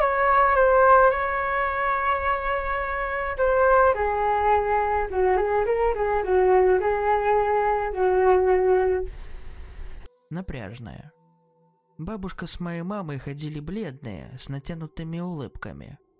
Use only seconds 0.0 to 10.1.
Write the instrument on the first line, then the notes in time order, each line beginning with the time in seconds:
flute
0.00 C#5
0.55 C5
1.10 C#5
3.37 C5
3.94 G#4
5.10 F#4
5.36 G#4
5.65 A#4
5.94 G#4
6.23 F#4
6.80 G#4
7.92 F#4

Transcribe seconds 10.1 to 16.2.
напряжное. Бабушка с моей мамой ходили бледные, с натянутыми улыбками.